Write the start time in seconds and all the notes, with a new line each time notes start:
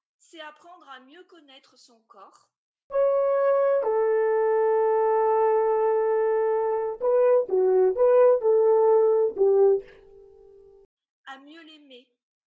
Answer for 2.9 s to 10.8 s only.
2.90 C#5
3.83 A4
7.00 B4
7.49 F#4
7.95 B4
8.41 A4
9.36 G4